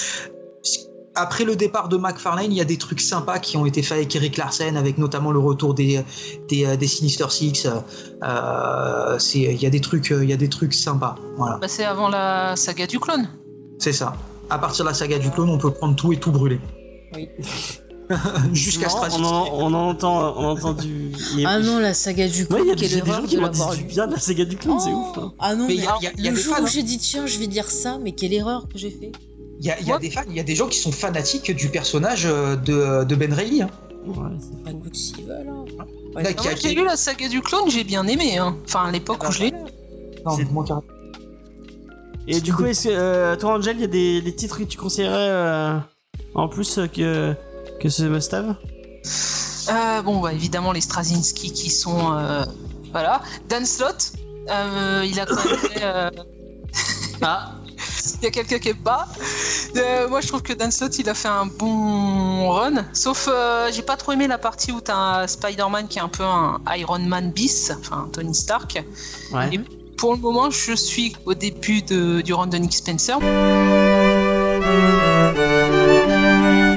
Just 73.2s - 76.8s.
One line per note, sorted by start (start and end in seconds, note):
73.20 74.62 G3
73.20 73.90 D4
73.20 74.62 B4
73.20 74.60 D5
73.92 75.34 G4
74.60 74.99 F#3
74.60 75.35 C#5
74.60 75.32 E5
75.01 75.34 E3
75.34 76.04 D3
75.34 75.69 A4
75.34 76.76 D5
75.34 75.71 F#5
75.69 76.04 F#4
75.69 75.87 G5
75.87 76.05 A5
76.04 76.75 G3
76.04 76.76 D4
76.04 76.42 G5
76.42 76.76 F#5